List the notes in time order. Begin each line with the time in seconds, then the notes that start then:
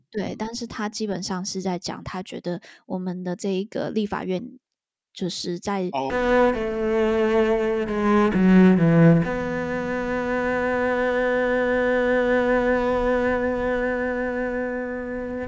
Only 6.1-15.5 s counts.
6.10 B3
6.54 A3
7.87 G#3
8.33 F#3
8.77 E3
9.25 B3